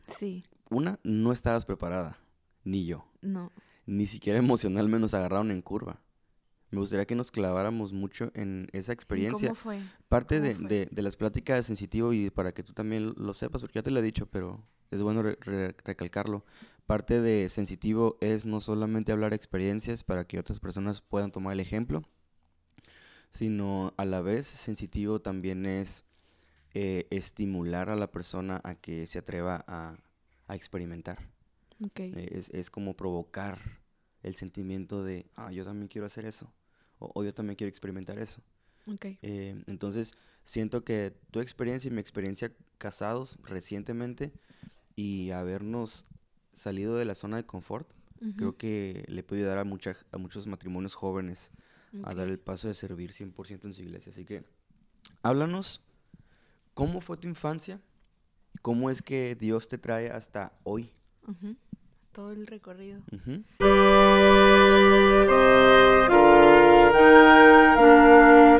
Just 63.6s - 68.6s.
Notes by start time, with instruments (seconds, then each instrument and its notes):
63.60 bassoon G3, clarinet G4, oboe B4, flute D5
65.27 bassoon C3, oboe C5, flute D#5
66.07 bassoon D3, clarinet F4, oboe A#4, flute F5
66.92 bassoon D#3, clarinet D#4, flute G5
67.75 bassoon A#3, clarinet D4, flute F5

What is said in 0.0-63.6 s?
sí, Una, no estabas preparada, ni yo. no. Ni siquiera emocionalmente nos agarraron en curva. Me gustaría que nos claváramos mucho en esa experiencia. ¿Cómo fue? Parte cómo de, fue? de- de las pláticas de sensitivo y para que tú también lo sepas, porque ya te lo he dicho, pero es bueno re- re- recalcarlo. Parte de sensitivo es no solamente hablar experiencias para que otras personas puedan tomar el ejemplo, sino a la vez sensitivo también es eh, estimular a la persona a que se atreva a, a experimentar. Ok. Eh, Es, es como provocar el sentimiento de, ah, yo también quiero hacer eso, o, o yo también quiero experimentar eso. ok. Eh, entonces, siento que tu experiencia y mi experiencia casados recientemente y habernos salido de la zona de confort, creo que le puede ayudar a, muchas a muchos matrimonios jóvenes a dar el paso de servir 100% en su iglesia. Así que, háblanos, ¿cómo fue tu infancia? ¿Cómo es que Dios te trae hasta hoy? Todo el recorrido.